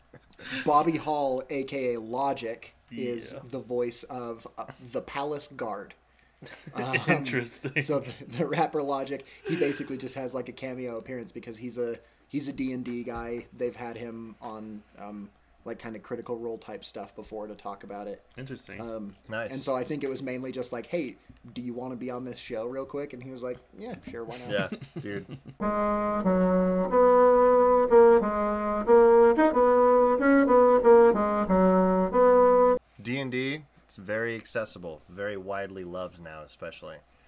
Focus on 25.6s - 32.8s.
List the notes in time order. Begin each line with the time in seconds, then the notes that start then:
25.60 G#3
26.23 F#3
26.89 B3
27.89 A#3
28.20 G#3
28.86 A#3
29.36 D#4
29.53 B3
30.19 C#4
30.46 B3
30.83 A#3
31.13 G#3
31.48 F#3
32.11 B3